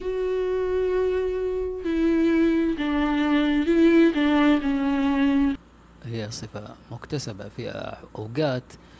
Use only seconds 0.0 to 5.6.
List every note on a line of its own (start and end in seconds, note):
0.00 1.84 F#4
1.84 2.77 E4
2.77 3.66 D4
3.66 4.12 E4
4.14 4.60 D4
4.61 5.53 C#4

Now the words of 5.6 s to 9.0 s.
هي صفة مكتسبة في أوقات